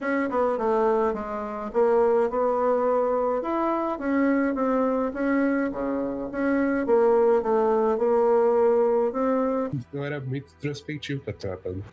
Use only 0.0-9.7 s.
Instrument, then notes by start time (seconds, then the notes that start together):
bassoon
0.01 C#4
0.29 B3
0.58 A3
1.13 G#3
1.73 A#3
2.30 B3
3.41 E4
3.98 C#4
4.54 C4
5.13 C#4
5.72 C#3
6.31 C#4
6.86 A#3
7.42 A3
7.98 A#3
9.12 C4